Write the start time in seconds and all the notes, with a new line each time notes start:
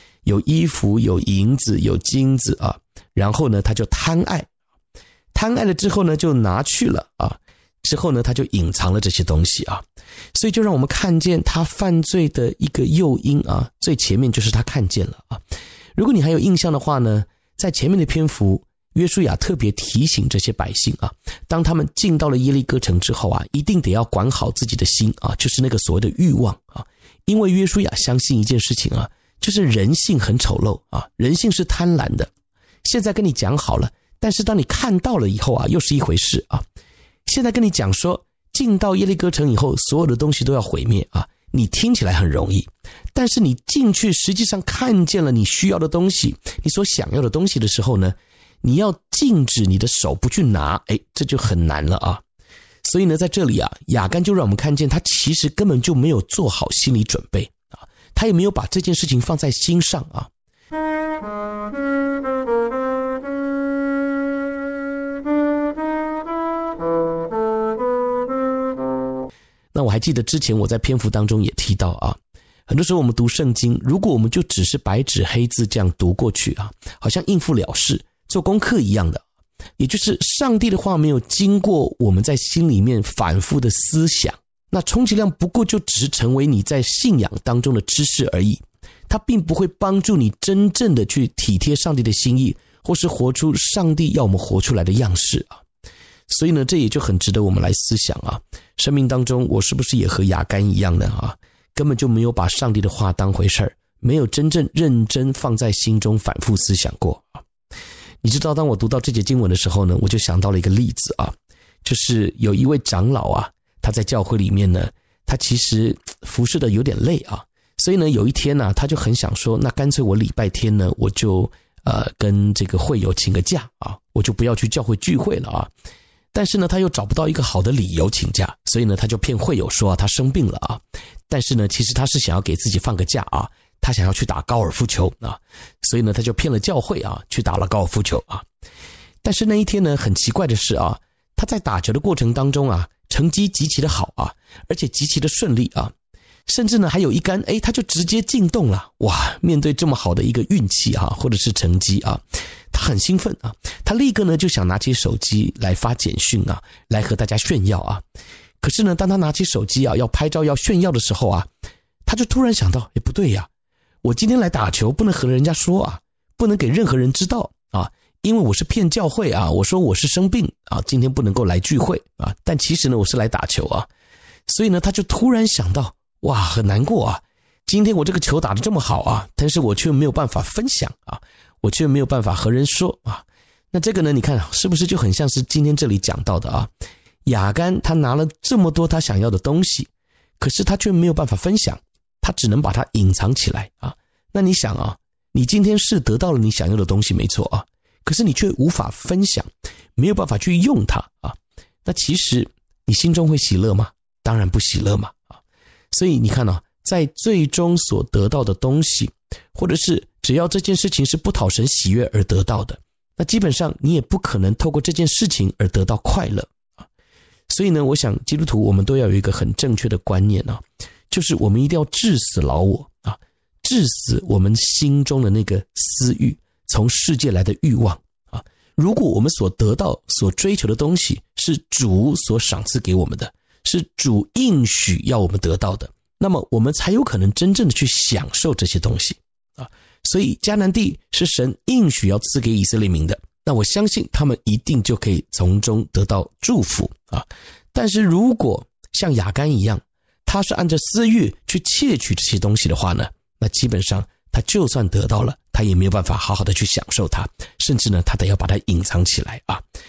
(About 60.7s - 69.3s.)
60.71 D#4
61.21 G#3
61.71 C#4
62.22 C4
62.45 A#3
62.70 C4
63.21 C#4
65.23 D4
65.76 D#4
66.25 E4
66.78 E3
67.29 A3
67.76 B3
68.27 C4
68.75 C3